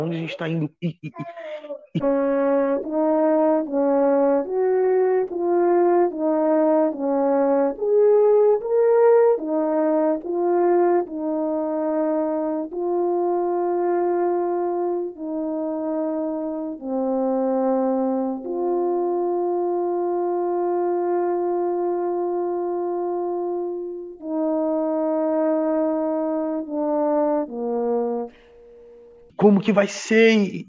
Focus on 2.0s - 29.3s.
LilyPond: \new Staff \with { instrumentName = "horn" } { \time 4/4 \tempo 4 = 73 cis'4 dis'4 cis'4 fis'4 | f'4 dis'4 cis'4 gis'4 | ais'4 dis'4 f'4 dis'4~ | dis'4 f'2. |
dis'2 c'2 | f'1~ | f'2. dis'4~ | dis'2 d'4 ais4 | }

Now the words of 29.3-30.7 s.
como que vai ser e,